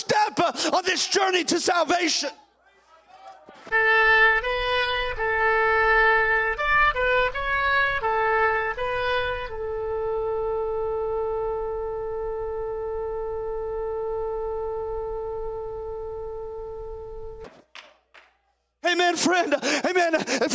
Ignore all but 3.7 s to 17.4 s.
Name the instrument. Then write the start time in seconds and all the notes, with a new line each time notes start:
oboe
3.71 A4
4.42 B4
5.17 A4
6.57 D5
6.94 B4
7.34 C#5
8.01 A4
8.77 B4
9.49 A4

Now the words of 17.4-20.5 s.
Amen, friend. Amen. If